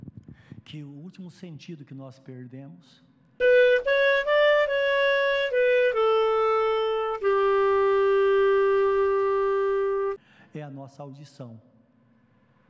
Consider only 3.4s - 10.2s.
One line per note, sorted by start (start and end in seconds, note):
3.40 3.81 B4
3.85 4.25 C#5
4.25 4.67 D5
4.67 5.51 C#5
5.51 5.93 B4
5.93 7.20 A4
7.21 10.16 G4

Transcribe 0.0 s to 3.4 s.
que o último sentido que nós perdemos